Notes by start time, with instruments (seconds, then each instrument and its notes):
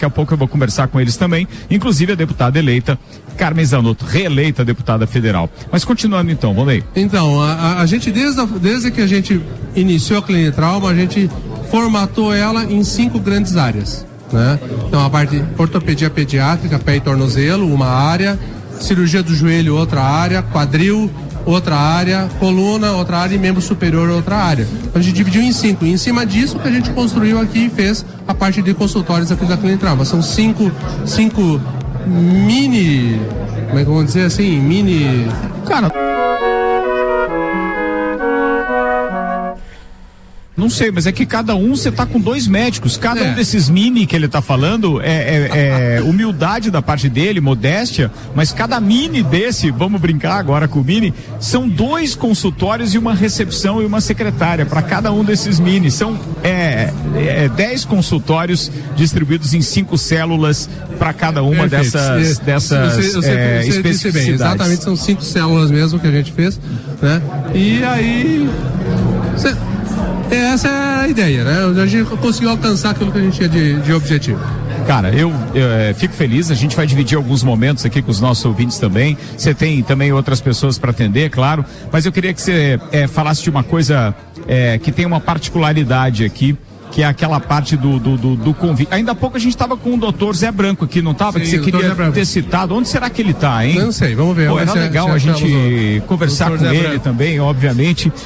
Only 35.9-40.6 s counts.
35.90 bassoon C#4, clarinet G#4, oboe C#5, flute F5
36.13 bassoon B3
36.38 bassoon A#3, clarinet F#4, flute F#5
36.82 bassoon B3, oboe B4, flute D#5
37.07 oboe A#4
37.26 bassoon E3, clarinet E4, oboe G#4, flute C#5
37.52 bassoon F#3
37.74 bassoon G#3, clarinet D#4, flute B4
38.17 bassoon A#3, clarinet C#4, oboe F#4, flute C#5
38.65 bassoon B3, clarinet B3, flute D#5
39.08 bassoon F#3, clarinet A#3, flute C#5